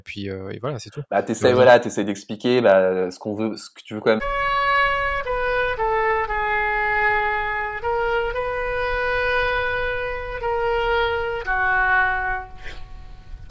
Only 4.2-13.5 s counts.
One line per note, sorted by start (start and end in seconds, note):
4.20 5.23 C#5
5.25 5.77 B4
5.77 6.28 A4
6.28 7.82 G#4
7.82 8.34 A#4
8.34 10.41 B4
10.41 11.44 A#4
11.45 12.49 F#4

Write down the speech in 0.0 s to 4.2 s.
puis et voilà, c'est tout. Bah, t'essaies, voilà, t'essaies d'expliquer bah, ce qu'on veut, ce que tu veux quand même